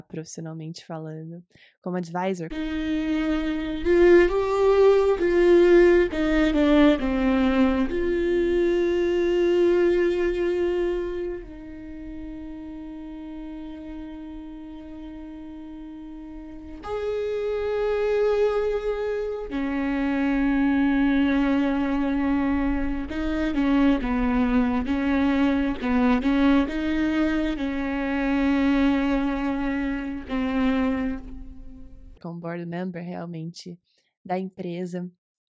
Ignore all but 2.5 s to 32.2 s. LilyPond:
\new Staff \with { instrumentName = "viola" } { \time 4/4 \tempo 4 = 67 dis'4. f'8 g'4 f'4 | dis'8 d'8 c'4 f'2~ | f'2 dis'2~ | dis'1 |
gis'2. cis'4~ | cis'2. dis'8 cis'8 | b4 cis'4 b8 cis'8 dis'4 | cis'2. c'4 | }